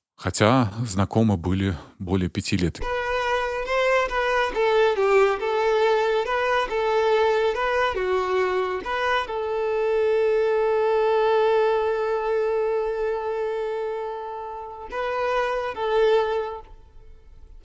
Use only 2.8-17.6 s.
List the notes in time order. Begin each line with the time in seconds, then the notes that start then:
2.82 B4
3.65 C5
4.08 B4
4.54 A4
4.96 G4
5.39 A4
6.25 B4
6.69 A4
7.54 B4
7.94 F#4
8.84 B4
9.27 A4
14.90 B4
15.74 A4